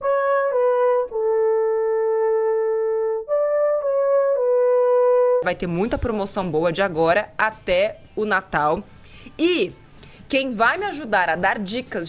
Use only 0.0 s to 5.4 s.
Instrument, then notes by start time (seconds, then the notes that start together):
horn
0.00 C#5
0.52 B4
1.11 A4
3.27 D5
3.82 C#5
4.35 B4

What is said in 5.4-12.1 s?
vai ter muita promoção boa de agora até o Natal. E quem vai me ajudar a dar dicas